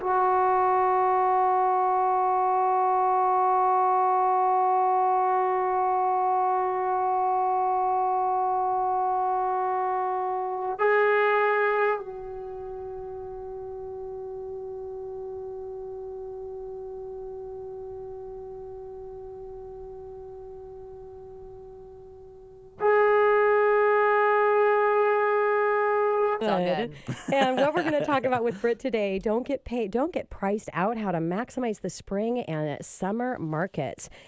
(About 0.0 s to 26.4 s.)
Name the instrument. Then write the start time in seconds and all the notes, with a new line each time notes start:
trombone
0.00 F#4
10.78 G#4
11.98 F#4
22.79 G#4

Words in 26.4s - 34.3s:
It's all good. and what we're going to talk about with Britt today, don't get paid, don't get priced out. How to maximize the spring and summer markets,